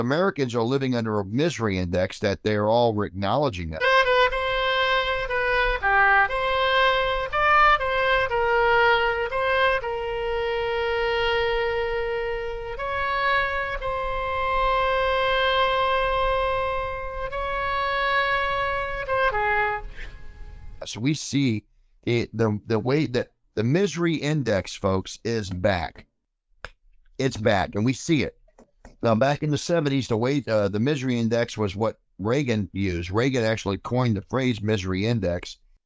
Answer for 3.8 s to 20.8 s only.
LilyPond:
\new Staff \with { instrumentName = "oboe" } { \time 4/4 \tempo 4 = 120 c''8 b'8 c''2 b'4 | g'4 c''2 d''4 | c''4 ais'2 c''4 | ais'1~ |
ais'2 cis''2 | c''1~ | c''2. cis''4~ | cis''2~ cis''8 c''8 gis'4 | }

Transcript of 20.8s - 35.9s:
So we see it, the the way that the misery index, folks, is back it's back, and we see it. Now, back in the 70s, the way uh, the misery index was what Reagan used. Reagan actually coined the phrase misery index